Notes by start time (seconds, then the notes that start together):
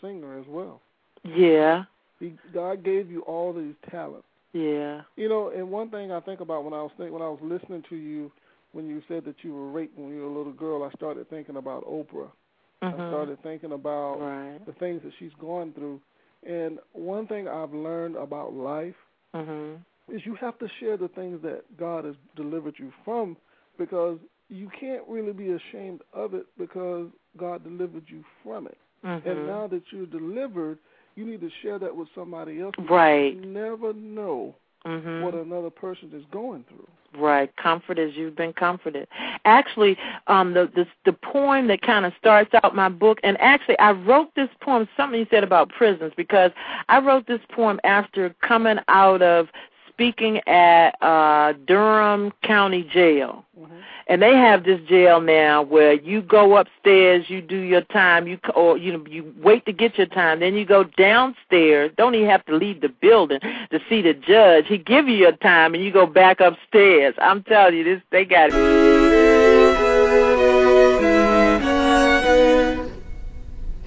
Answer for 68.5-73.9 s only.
68.50 C#4 E4 G#4 E5
69.10 C4 A4
69.42 F#4
69.74 B3 G#4 B4
70.35 F#4 D#5
70.98 G#3 E4 E5
71.28 D#4
71.58 A#3 C#4 C#5 F#5
72.22 B3 D#4 B4